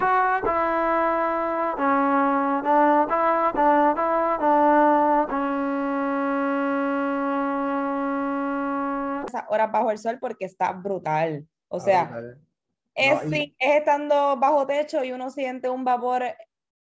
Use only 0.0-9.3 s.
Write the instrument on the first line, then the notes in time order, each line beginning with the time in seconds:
trombone
0.00 F#4
0.45 E4
1.77 C#4
2.63 D4
3.09 E4
3.55 D4
3.96 E4
4.39 D4
5.30 C#4